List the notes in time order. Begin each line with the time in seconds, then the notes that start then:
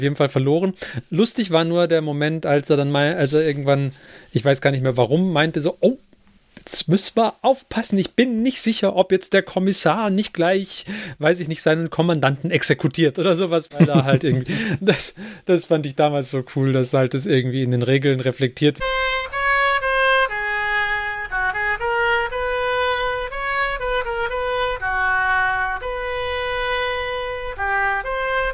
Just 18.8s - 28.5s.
18.80 C5
19.32 C#5
19.81 C5
20.28 G#4
21.30 F#4
21.53 G#4
21.79 A#4
22.31 B4
23.30 C#5
23.79 B4
24.05 A#4
24.29 B4
24.80 F#4
25.81 B4
27.56 G4
28.03 C5